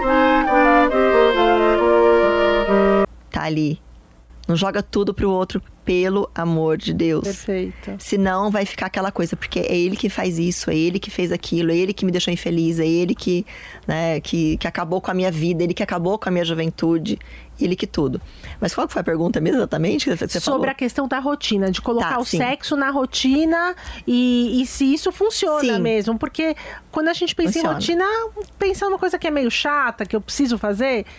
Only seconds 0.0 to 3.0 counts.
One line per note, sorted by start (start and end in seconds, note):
0.00 0.45 C4
0.00 0.48 D#4
0.00 0.44 C5
0.07 0.44 G#5
0.44 0.91 B3
0.44 0.91 D4
0.44 0.90 D5
0.44 0.64 G5
0.64 0.85 F5
0.88 1.12 C4
0.88 1.32 G4
0.88 1.77 C5
0.88 1.32 D#5
1.12 1.34 A#3
1.32 1.78 A3
1.32 2.63 F4
1.32 1.57 F5
1.57 1.77 D#5
1.77 2.22 A#3
1.77 3.05 A#4
1.77 2.64 D5
2.22 2.66 G#3
2.64 3.05 G3
2.64 3.05 G4
2.64 3.05 D#5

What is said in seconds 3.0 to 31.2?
tá ali. Não joga tudo pro outro pelo amor de Deus. Perfeito. Senão vai ficar aquela coisa, porque é ele que faz isso, é ele que fez aquilo, é ele que me deixou infeliz, é ele que, né, que, que acabou com a minha vida, ele que acabou com a minha juventude, ele que tudo. Mas qual foi a pergunta mesmo exatamente? Que você Sobre falou? a questão da rotina, de colocar tá, o sim. sexo na rotina e, e se isso funciona sim. mesmo. Porque quando a gente pensa funciona. em rotina, pensa uma coisa que é meio chata, que eu preciso fazer.